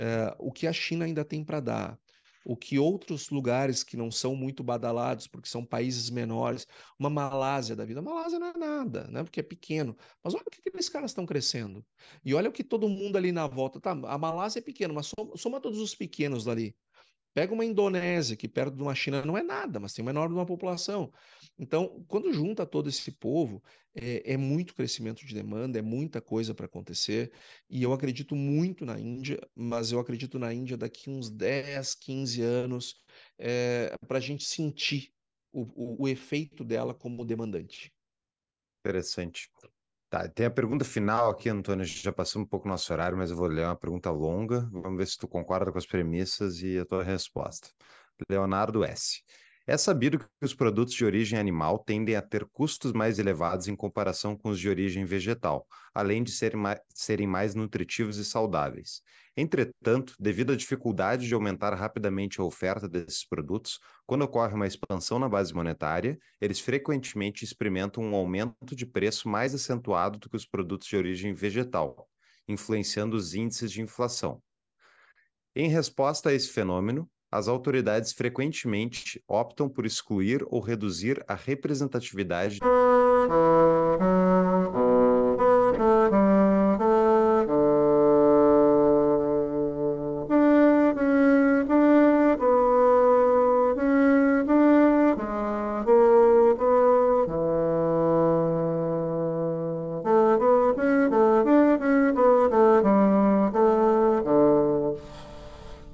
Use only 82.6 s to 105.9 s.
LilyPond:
\new Staff \with { instrumentName = "bassoon" } { \time 4/4 \tempo 4 = 86 b4 e4 fis4 b,4 | b8 a8 g4 a4 d4~ | d2. d'4 | cis'4 d'4 b2 |
cis'4 d'4 gis4 ais4 | b4 e2.~ | e4 a8 b8 cis'8 a8 d'8 cis'8 | b8 a8 g4 a4 d4 | }